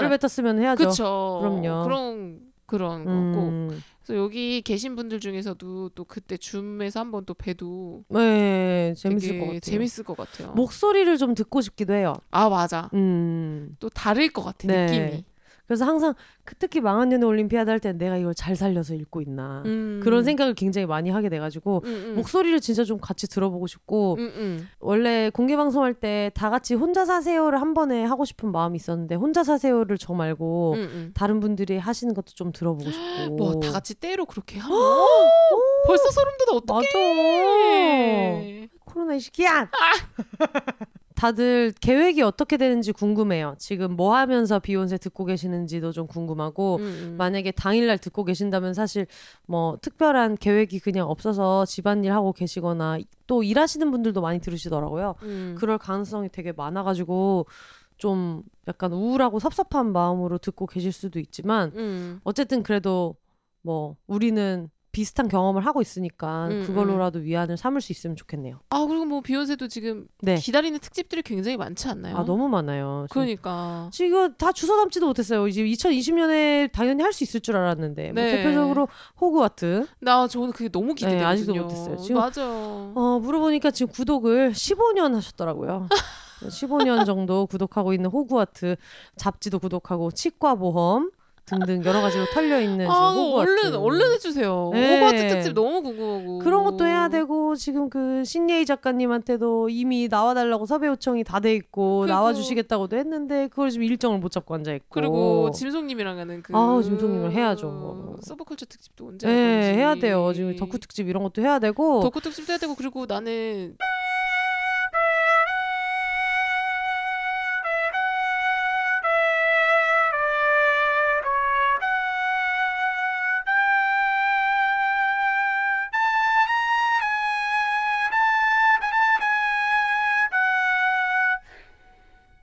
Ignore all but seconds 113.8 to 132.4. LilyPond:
\new Staff \with { instrumentName = "trumpet" } { \time 4/4 \tempo 4 = 109 fis''2 e''4 fis''4~ | fis''2. e''8 fis''8~ | fis''4. e''2 d''8~ | d''4. cis''4 fis''4.~ |
fis''4. g''2~ g''8~ | g''2 a''4 ais''4 | gis''2 a''4~ a''16 gis''16 a''8 | gis''2 fis''2 | }